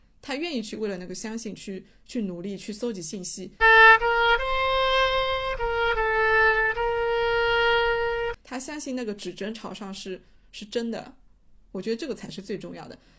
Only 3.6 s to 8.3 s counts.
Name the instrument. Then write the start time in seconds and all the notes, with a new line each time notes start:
oboe
3.60 A4
4.00 A#4
4.38 C5
5.58 A#4
5.95 A4
6.75 A#4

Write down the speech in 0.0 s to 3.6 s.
他愿意去为了那个相信去去努力去搜集信息。